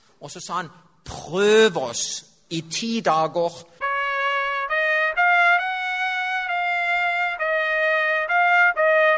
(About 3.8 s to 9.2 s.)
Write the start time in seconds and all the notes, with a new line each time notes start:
3.80 C#5
4.68 D#5
5.16 F5
5.59 F#5
6.48 F5
7.38 D#5
8.28 F5
8.75 D#5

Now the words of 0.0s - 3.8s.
Og så sa han, prøv oss i ti dager